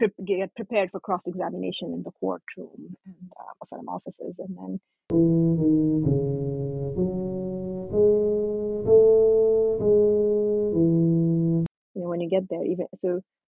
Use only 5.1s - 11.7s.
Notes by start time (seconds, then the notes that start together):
5.10 E3
5.57 D#3
6.05 C#3
6.95 F#3
7.91 G#3
8.85 A3
9.79 G#3
10.72 E3